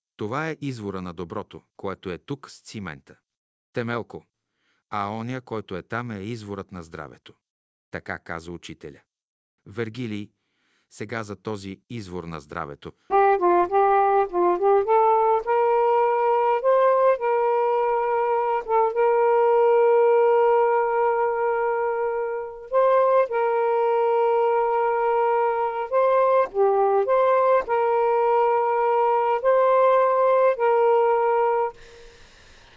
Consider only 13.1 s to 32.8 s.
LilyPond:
\new Staff \with { instrumentName = "saxophone" } { \time 4/4 \tempo 4 = 103 g'8 f'8 g'4 f'8 g'8 a'4 | ais'2 c''4 ais'4~ | ais'4. a'8 ais'2~ | ais'1~ |
ais'8 c''4 ais'2~ ais'8~ | ais'2 c''4 g'4 | c''4 ais'2. | c''2 ais'2 | }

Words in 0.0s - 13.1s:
това е извора на доброто, което е тук с цимента. Темелко, а оня, който е там, е изворът на здравето. Така каза учителя. Вергилий, сега за този извор на здравето,